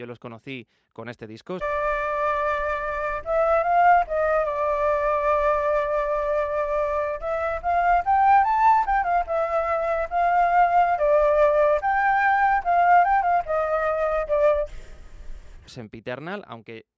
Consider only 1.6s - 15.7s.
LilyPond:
\new Staff \with { instrumentName = "flute" } { \time 4/4 \tempo 4 = 147 d''1 | e''4 f''4 dis''4 d''4~ | d''1~ | d''4.~ d''16 e''4 f''4 g''16~ |
g''8. a''4 g''8 f''8 e''4~ e''16~ | e''8. f''2~ f''16 d''4~ | d''4 g''2 f''4 | g''8 f''8 dis''2 d''4 | }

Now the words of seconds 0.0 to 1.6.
Yo los conocí con este disco,